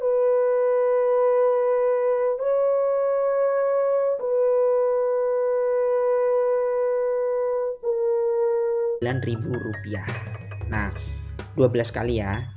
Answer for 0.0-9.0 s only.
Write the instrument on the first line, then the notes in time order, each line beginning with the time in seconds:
horn
0.00 B4
2.38 C#5
4.19 B4
7.82 A#4